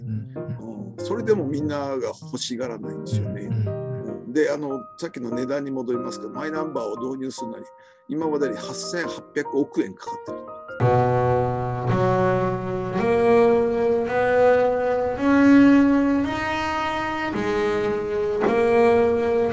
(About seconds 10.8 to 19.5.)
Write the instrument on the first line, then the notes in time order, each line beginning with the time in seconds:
double bass
10.80 B2
11.90 F#3
12.99 A#3
14.08 B3
15.17 C#4
16.24 D#4
17.34 G#3
18.47 A#3